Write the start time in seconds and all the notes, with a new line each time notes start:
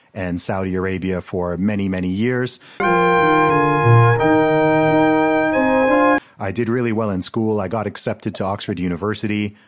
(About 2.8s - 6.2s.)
2.80 F3 F4 A#4 G5
3.18 D#3
3.47 D3 G#5
3.83 A#2
4.18 D#3 D#4 G5
4.87 D#4
5.51 C4 C5 G#5
5.87 D4 F4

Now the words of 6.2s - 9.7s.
I did really well in school. I got accepted to Oxford University.